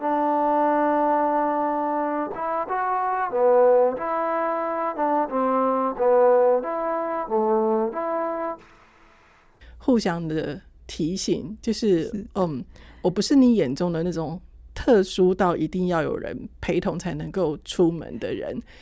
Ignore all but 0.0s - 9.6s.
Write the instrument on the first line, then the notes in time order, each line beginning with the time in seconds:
trombone
0.00 D4
2.34 E4
2.68 F#4
3.30 B3
3.97 E4
4.95 D4
5.29 C4
5.97 B3
6.62 E4
7.27 A3
7.92 E4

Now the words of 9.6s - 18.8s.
互相的提醒，就是，是嗯，我不是你眼中的那种。特殊到一定要有人陪同才能够出门的人，